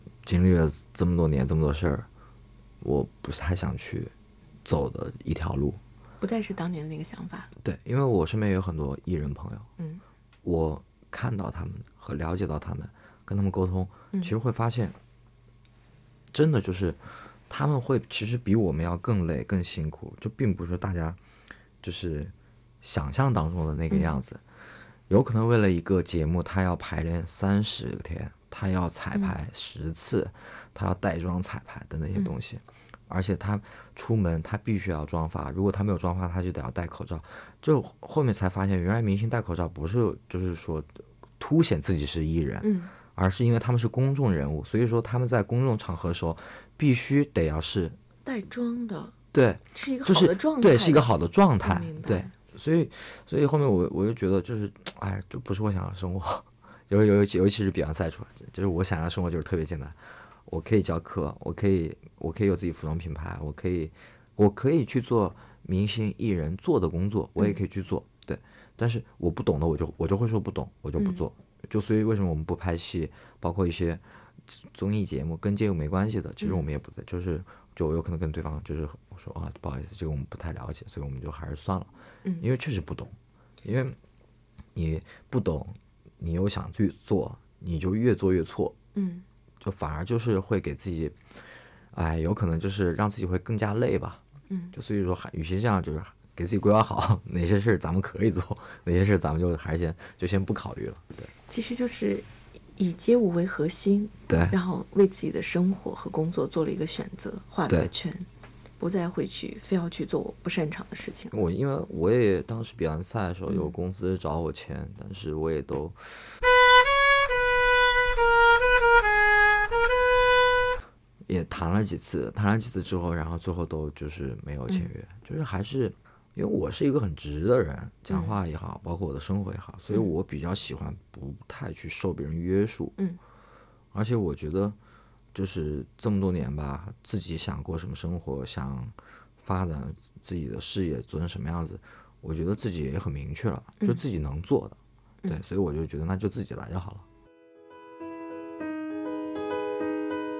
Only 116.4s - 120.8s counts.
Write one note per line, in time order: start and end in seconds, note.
116.42 116.84 B4
116.84 117.28 C#5
117.28 118.16 B4
118.17 118.59 A#4
118.59 118.80 B4
118.80 119.02 A#4
119.02 119.67 G#4
119.71 119.88 A#4
119.88 120.76 B4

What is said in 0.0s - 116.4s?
经历了这么多年这么多事儿，我不太想去走的一条路。不再是当年的那个想法了。对，因为我身边有很多艺人朋友，嗯我看到他们和了解到他们，跟他们沟通，嗯其实会发现，真的就是他们会其实比我们要更累、更辛苦，就并不是大家就是想象当中的那个样子。有可能为了一个节目，他要排练三十天，他要彩排十次，他要带妆彩排的那些东西。而且他出门他必须要妆发，如果他没有妆发，他就得要戴口罩。就后面才发现，原来明星戴口罩不是就是说凸显自己是艺人，嗯。而是因为他们是公众人物，所以说他们在公众场合的时候必须得要是带妆的对，是一个好的状态，对，是一个好的状态对，所以所以后面我我就觉得就是，哎，就不是我想要的生活，尤尤尤其尤其是比完赛出来，就是我想要的生活就是特别简单，我可以教课，我可以我可以有自己服装品牌，我可以我可以去做明星艺人做的工作，我也可以去做，对，但是我不懂的我就我就会说不懂，我就不做，就所以为什么我们不拍戏，包括一些综艺节目跟街舞没关系的，其实我们也不在，就是就我有可能跟对方就是我说啊，不好意思，这个我们不太了解，所以我们就还是算了，嗯。因为确实不懂，因为你不懂，你又想去做，你就越做越错，嗯就反而就是会给自己，哎，有可能就是让自己会更加累吧，嗯就所以说还与其这样，就是给自己规划好 哪些事咱们可以做，哪些事咱们就还是先就先不考虑了，对其实就是以街舞为核心，对然后为自己的生活和工作做了一个选择，画了个圈。不再会去非要去做我不擅长的事情。我因为我也当时比完赛的时候有公司找我签，但是我也都